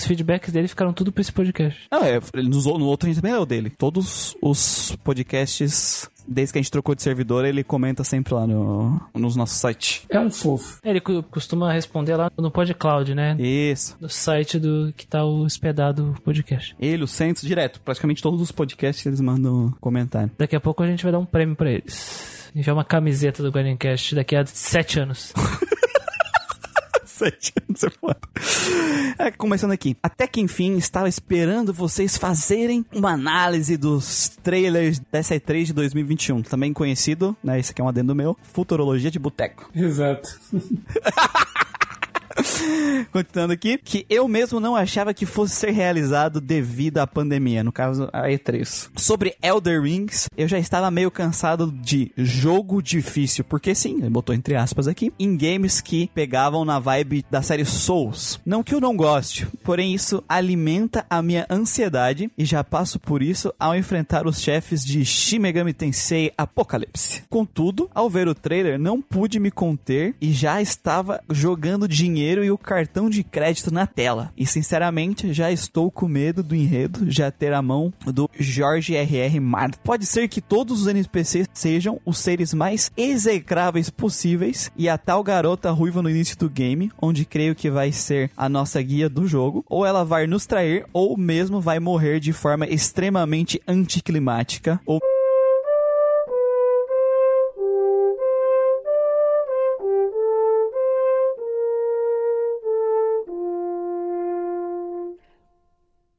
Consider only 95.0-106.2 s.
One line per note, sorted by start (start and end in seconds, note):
95.00 95.63 C5
95.63 96.27 D5
96.28 96.87 B4
96.87 97.51 C5
97.56 98.17 G4
98.17 98.81 C5
98.84 99.47 D5
99.47 99.79 C5
99.79 100.11 G4
100.11 100.72 A4
100.72 101.36 C5
101.37 102.62 A#4
102.62 103.26 A4
103.27 105.18 F4